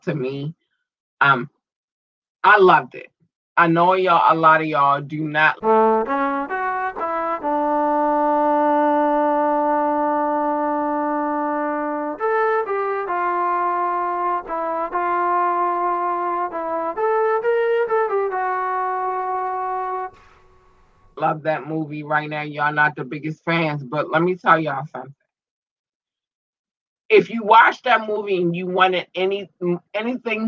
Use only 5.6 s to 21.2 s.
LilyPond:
\new Staff \with { instrumentName = "trombone" } { \time 4/4 \tempo 4 = 132 a4 cis'4 fis'4 e'4 | d'1~ | d'1~ | d'2~ d'8 a'4 g'8~ |
g'8 f'2. e'8~ | e'8 f'2.~ f'8 | e'4 a'4 ais'4 a'8 g'8 | fis'1 | }